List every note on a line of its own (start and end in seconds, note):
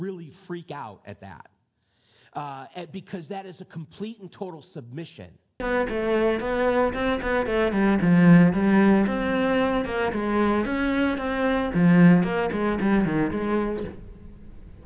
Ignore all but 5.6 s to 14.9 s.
5.60 5.87 B3
5.89 6.40 A3
6.40 6.93 B3
6.93 7.20 C4
7.21 7.46 B3
7.46 7.72 A3
7.72 7.98 G3
8.01 8.53 F3
8.53 9.06 G3
9.07 9.85 C4
9.85 10.12 A#3
10.12 10.65 G#3
10.65 11.18 C#4
11.18 11.71 C4
11.74 12.23 F3
12.23 12.49 A#3
12.52 12.78 G#3
12.80 13.05 G3
13.05 13.31 D#3
13.31 13.84 G#3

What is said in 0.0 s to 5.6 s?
really freak out at that uh, because that is a complete and total submission.